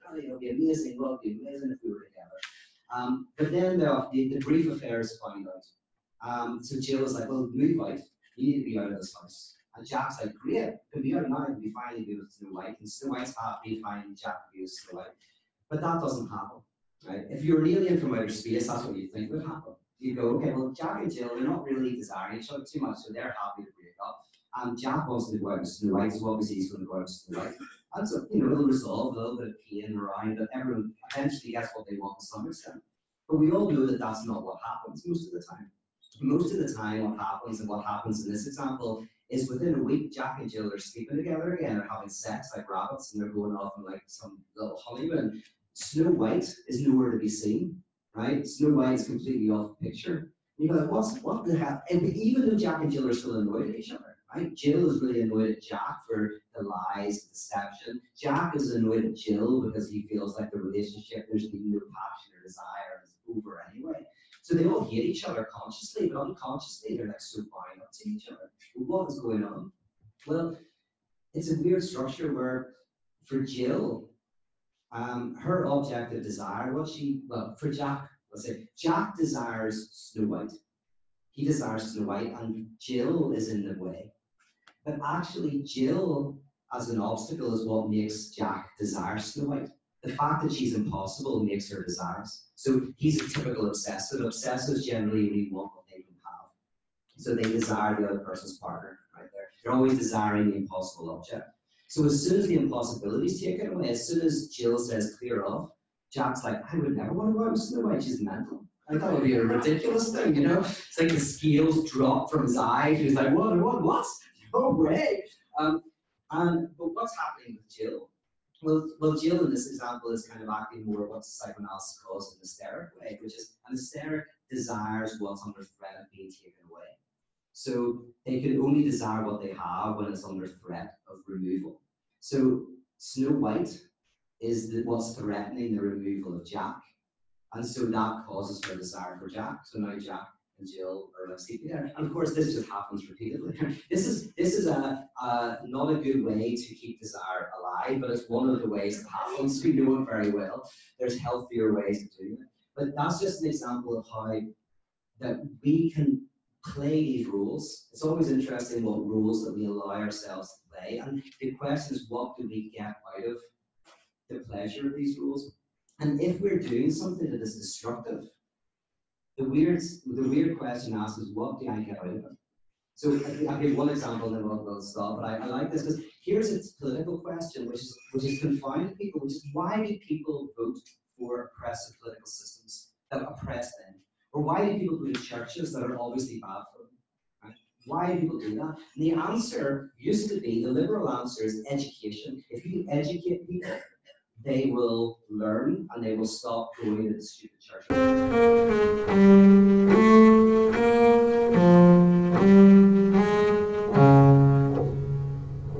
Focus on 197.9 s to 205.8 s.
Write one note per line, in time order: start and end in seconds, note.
197.90 198.31 C4
198.31 198.69 A#3
198.69 199.10 G#3
199.10 199.91 G3
199.93 200.75 A3
200.75 201.54 A#3
201.54 202.36 F3
202.38 203.18 G3
203.18 203.96 G#3
203.96 204.77 C#3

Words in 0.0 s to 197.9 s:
Oh, it'll be amazing. Well, it'll be amazing if we were together." Um, but then the, the, the brief affair is found out. Um, so Jill is like, "Well, move out. You need to be out of this house." And Jack's like, great, can be out now, can be finally with Snow White, and Snow White's happy, fine, Jack be Snow White. But that doesn't happen, right? If you're an alien from outer space, that's what you think would happen. You go, okay, well, Jack and Jill, they're not really desiring each other too much, so they're happy to break up. And Jack wants to go out with Snow White, so obviously he's going to go out with Snow White. And so, you know, it'll resolve a little bit of pain around, but everyone eventually gets what they want to some extent. But we all know that that's not what happens most of the time. Most of the time, what happens, and what happens in this example, is within a week, Jack and Jill are sleeping together again, they're having sex like rabbits, and they're going off on like some little honeymoon. Snow White is nowhere to be seen, right? Snow White is completely off the picture. And you're like, what's what the hell? And even though Jack and Jill are still annoyed at each other, Jill is really annoyed at Jack for the lies, the deception. Jack is annoyed at Jill because he feels like the relationship, there's been no passion or desire, it's over anyway. So they all hate each other consciously, but unconsciously they're like so bound up to each other. What is going on? Well, it's a weird structure where for Jill, um, her objective desire, what she, well, for Jack, let's say, Jack desires Snow White. He desires Snow White, and Jill is in the way. But actually, Jill, as an obstacle, is what makes Jack desire Snow White. The fact that she's impossible makes her desires. So he's a typical obsessive. Obsessives generally only want what they don't have. So they desire the other person's partner, right there. They're always desiring the impossible object. So as soon as the impossibility is taken away, as soon as Jill says clear off, Jack's like, I would never want to go out with Snow White, she's mental. Like that would be a ridiculous thing, you know? It's like the scales drop from his eyes. He's like, what, what, what? No way. Um, and but what's happening with Jill? Well, well, Jill in this example is kind of acting more what psychoanalysis calls an hysteric way, which is an hysteric desires what's under threat of being taken away. So they can only desire what they have when it's under threat of removal. So Snow White is the, what's threatening the removal of Jack. And so that causes her desire for Jack. So now Jack and Jill are like sleeping there. And of course this just happens repeatedly. this is this is a, a not a good way to keep desire alive, but it's one of the ways it happens. We know it very well. There's healthier ways of doing it. But that's just an example of how that we can play these rules. It's always interesting what rules that we allow ourselves to play. And the question is, what do we get out of the pleasure of these rules? And if we're doing something that is destructive, the weird, the weird question asked is, what do I get out of it? So I'll give one example, then we'll, we'll stop. But I, I like this because here's a political question, which is which is confounding people, which is why do people vote for oppressive political systems that oppress them? Or why do people go to churches that are obviously bad for them? Why do people do that? And the answer used to be the liberal answer is education. If you educate people, they will learn and they will stop going to the stupid church.